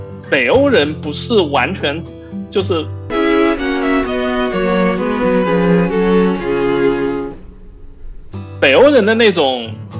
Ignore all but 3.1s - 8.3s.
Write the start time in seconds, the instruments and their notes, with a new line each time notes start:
3.10 cello C#4, viola E4, violin G#4 E5
3.57 cello A#3, viola C#4, violin F#4 F#5
3.82 violin E5
4.04 viola B3, cello B3, violin D#5
4.52 cello F#3, viola A#3, violin C#5
4.97 cello G#3, viola B3, violin B4
5.23 cello F#3
5.44 cello F3, viola C#4, violin G#4
5.89 cello F#3, violin F#4 A4
6.37 cello C#3, violin F4 G#4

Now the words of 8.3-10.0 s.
北欧人的那种，